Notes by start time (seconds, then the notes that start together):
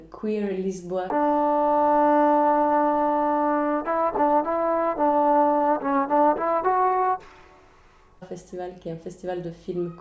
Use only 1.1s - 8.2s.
1.10 D4
3.85 E4
4.17 D4
4.43 E4
4.96 D4
5.81 C#4
6.08 D4
6.36 E4
6.64 F#4